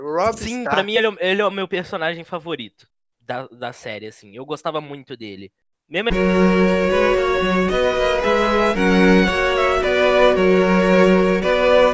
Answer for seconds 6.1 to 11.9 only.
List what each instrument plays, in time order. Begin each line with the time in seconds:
6.10 cello F#3, viola F#4, violin A#4 C#5
6.89 cello G#3, violin B4
7.13 cello A#3, violin C#5
7.41 cello F#3
7.68 cello B3, violin B4 D#5
7.96 cello A#3
8.20 cello G#3, viola G#4, violin E5
8.74 cello F#3, viola C#4, violin A#4 F#5
9.25 cello A#3, viola F#4, violin C#5
9.56 violin E5
9.82 cello B3, violin B4 D5
10.35 cello F#3, violin A#4 C#5
11.41 cello B3, violin B4 D5